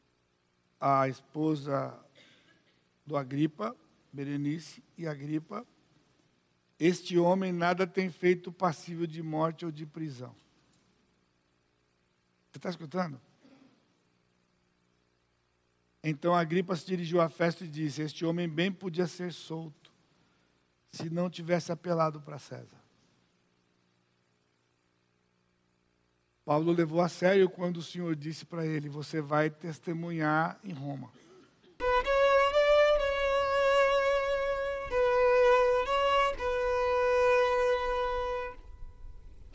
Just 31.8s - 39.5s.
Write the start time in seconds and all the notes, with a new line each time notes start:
31.80 B4
32.05 C#5
32.52 D5
32.98 C#5
34.90 B4
35.85 C#5
36.38 B4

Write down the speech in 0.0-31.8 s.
a esposa do Agripa, Berenice e Agripa. Este homem nada tem feito passível de morte ou de prisão. Você está escutando? Então Agripa se dirigiu à festa e disse: Este homem bem podia ser solto, se não tivesse apelado para César. Paulo levou a sério quando o Senhor disse para ele: Você vai testemunhar em Roma.